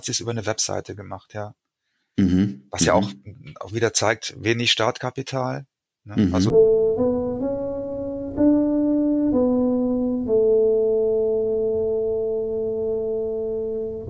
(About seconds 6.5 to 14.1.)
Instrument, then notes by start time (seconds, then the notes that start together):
tuba
6.50 A3
6.97 B3
7.40 C#4
8.37 D4
9.32 B3
10.26 A3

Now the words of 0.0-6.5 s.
sie es über eine Webseite gemacht, ja. Mhm. Was ja Mhm. auch, auch wieder zeigt, wenig Startkapital. Ne? Mhm. Also